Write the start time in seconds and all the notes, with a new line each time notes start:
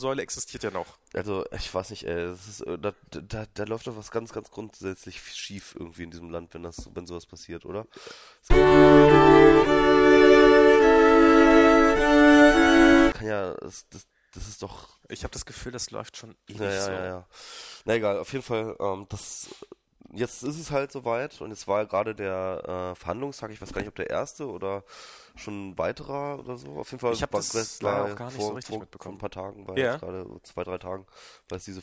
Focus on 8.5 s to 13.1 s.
8.50 D3 D4 F#4 A4
9.09 E4 G4
9.64 D4 F#4 A4 D5
10.80 C#4 E4 E5
11.95 D4 F#5
12.53 C#4 E4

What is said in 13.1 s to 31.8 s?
kann ja, das, das, ist doch, Ich habe das Gefühl, das läuft schon ewig ja, ja, so. ja, ja. Na egal, auf jeden Fall, ähm, das, jetzt ist es halt soweit und jetzt war gerade der äh, Verhandlungstag, ich weiß gar nicht, ob der erste oder schon ein weiterer oder so. Auf jeden Fall Ich hab war- das leider auch gar nicht vor, so richtig vor, mitbekommen. Vor ein paar Tagen war Ja. gerade zwei, drei Tagen war es diese